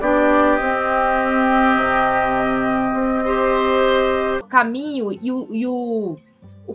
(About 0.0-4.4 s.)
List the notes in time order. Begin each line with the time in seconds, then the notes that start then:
0.00 B3 D4 G4 D5
0.56 C4 D#5
1.75 C3
2.93 C4
3.24 G4 C5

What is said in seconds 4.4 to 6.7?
caminho e o, e o, o